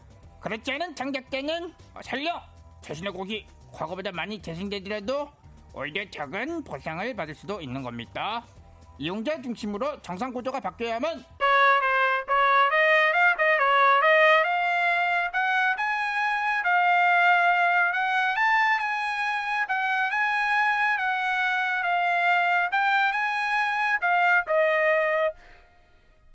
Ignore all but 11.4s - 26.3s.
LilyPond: \new Staff \with { instrumentName = "trumpet" } { \time 4/4 \tempo 4 = 138 cis''4 c''4 cis''4 dis''4 | f''8 dis''8 cis''4 dis''4 f''4~ | f''4 fis''4 gis''2 | f''2. fis''4 |
a''4 gis''2 fis''4 | gis''2 fis''2 | f''2 g''4 gis''4~ | gis''4 f''4 dis''2 | }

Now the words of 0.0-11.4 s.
그렇지 않은 창작자는 살려 자신의 곡이 과거보다 많이 재생되더라도 오히려 적은 보상을 받을 수도 있는 겁니다. 이용자 중심으로 정상 구조가 바뀌어야만